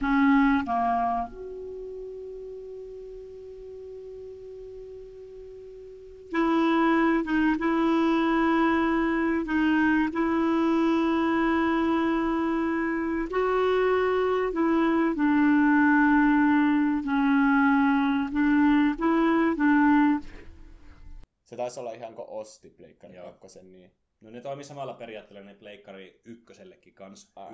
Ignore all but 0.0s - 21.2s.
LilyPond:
\new Staff \with { instrumentName = "clarinet" } { \time 4/4 \tempo 4 = 95 cis'4 ais4 fis'2~ | fis'1~ | fis'2 e'4. dis'8 | e'2. dis'4 |
e'1~ | e'4 fis'2 e'4 | d'2. cis'4~ | cis'4 d'4 e'4 d'4 | }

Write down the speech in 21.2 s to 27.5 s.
Se taisi olla ihan kuin osti Pleikkari Joo. 2, niin No ne toimi samalla periaatteella ne pleikkari ykkösellekin kans Ah.